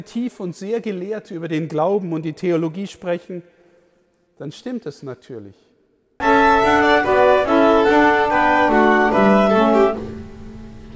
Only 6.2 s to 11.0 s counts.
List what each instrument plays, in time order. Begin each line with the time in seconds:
6.20 double bass C#4, saxophone A4, violin E5, clarinet A5
6.63 double bass D4, clarinet F#5
6.81 violin D5
7.01 double bass B3, saxophone F#4, violin B4, clarinet D5
7.44 double bass C#4, saxophone E4, violin A4, clarinet E5
7.84 saxophone D4, double bass D4, clarinet F#5
8.29 double bass B3, violin B4, clarinet G5
8.68 double bass A3, violin F#4, clarinet F#5
9.11 double bass G3, violin B4, clarinet E5
9.49 double bass A3, saxophone C#4, violin A4
9.73 violin G4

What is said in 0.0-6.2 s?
tief und sehr gelehrt über den Glauben und die Theologie sprechen, dann stimmt es natürlich.